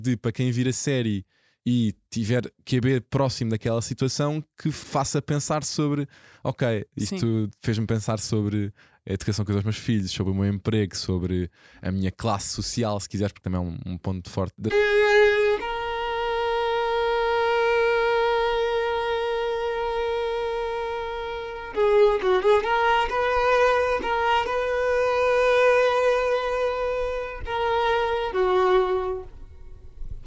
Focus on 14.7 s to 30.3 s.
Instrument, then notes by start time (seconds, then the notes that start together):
violin
14.70 G#4
15.60 A#4
21.75 G#4
22.22 F#4
22.42 G#4
22.63 A#4
23.09 B4
24.02 A#4
24.45 B4
27.45 A#4
28.32 F#4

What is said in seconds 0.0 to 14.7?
de para quem vir a série e tiver QB próximo daquela situação que faça pensar sobre ok, isto fez-me pensar sobre a educação que eu dou aos meus filhos, sobre o meu emprego, sobre a minha classe social, se quiseres, porque também é um, um ponto forte da